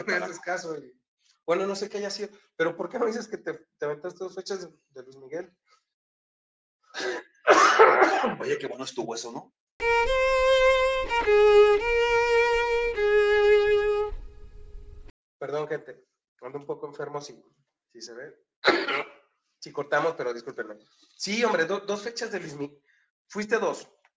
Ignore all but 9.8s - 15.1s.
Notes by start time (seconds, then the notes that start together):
9.80 A#4
10.06 C5
11.09 A#4
11.25 G#4
11.79 A#4
12.95 G#4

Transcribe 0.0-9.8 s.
No me haces caso, güey. Bueno, no sé qué haya sido. Pero ¿por qué no dices que te, te aventaste dos fechas de Luis Miguel? Oye, qué bueno estuvo eso, ¿no?